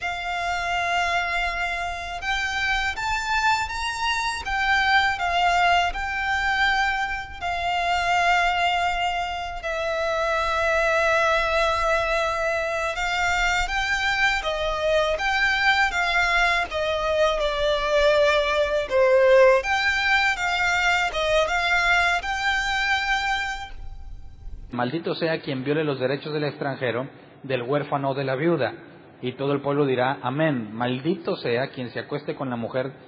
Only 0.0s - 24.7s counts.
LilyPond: \new Staff \with { instrumentName = "violin" } { \time 4/4 \tempo 4 = 81 f''2. g''4 | a''4 ais''4 g''4 f''4 | g''2 f''2~ | f''4 e''2.~ |
e''4. f''4 g''4 dis''8~ | dis''8 g''4 f''4 dis''4 d''8~ | d''4. c''4 g''4 f''8~ | f''8 dis''8 f''4 g''2 | }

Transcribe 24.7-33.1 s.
Maldito sea quien viole los derechos del extranjero, del huérfano o de la viuda. Y todo el pueblo dirá, amén. Maldito sea quien se acueste con la mujer